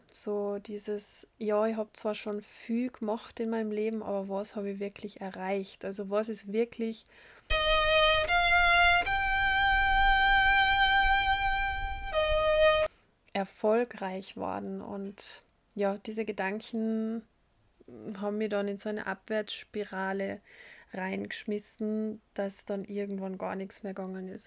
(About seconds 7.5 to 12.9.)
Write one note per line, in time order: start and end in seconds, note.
7.50 8.27 D#5
8.27 9.04 F5
9.05 12.12 G5
12.12 12.86 D#5